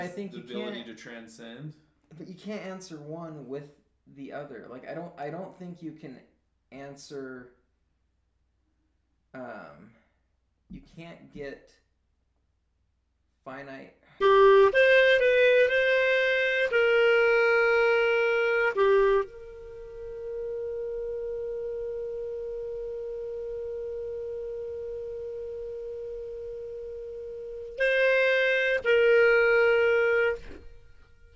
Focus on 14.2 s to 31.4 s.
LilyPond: \new Staff \with { instrumentName = "clarinet" } { \time 4/4 \tempo 4 = 119 g'4 c''4 b'4 c''4~ | c''4 ais'2.~ | ais'4 g'4 ais'2~ | ais'1~ |
ais'1~ | ais'1~ | ais'2. c''4~ | c''4 ais'2. | }